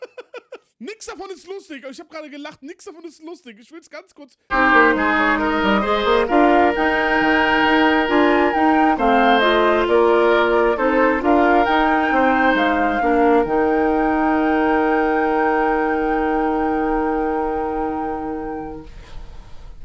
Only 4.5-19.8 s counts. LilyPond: <<
  \new Staff \with { instrumentName = "flute" } { \time 4/4 \tempo 4 = 134 c''4. cis''8 dis''2 | f''4 g''2. | gis''4 g''4 f''4 dis''4 | d''2 c''4 f''4 |
g''2 f''2 | g''1~ | g''1~ | g''1 | }
  \new Staff \with { instrumentName = "oboe" } { \time 4/4 g'4 gis'4 ais'4 c''4 | ais'1~ | ais'2 c''2 | ais'2 a'4 ais'4~ |
ais'4 c''2 ais'4~ | ais'1~ | ais'1~ | ais'1 | }
  \new Staff \with { instrumentName = "clarinet" } { \time 4/4 dis'2. gis'4 | f'4 dis'2. | f'4 dis'4 c'4 f'4~ | f'2 dis'4 f'4 |
dis'2. d'4 | dis'1~ | dis'1~ | dis'1 | }
  \new Staff \with { instrumentName = "bassoon" } { \time 4/4 c'8 ais8 gis4. g8 gis8 ais8 | d'4 dis'4 dis4 dis'4 | d'4 dis'4 a2 | ais2 c'4 d'4 |
dis'4 c'4 gis4 ais4 | dis1~ | dis1~ | dis1 | }
>>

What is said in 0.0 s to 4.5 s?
nix davon ist lustig. Ich habe gerade gelacht. Nix davon ist lustig. Ich will es ganz kurz.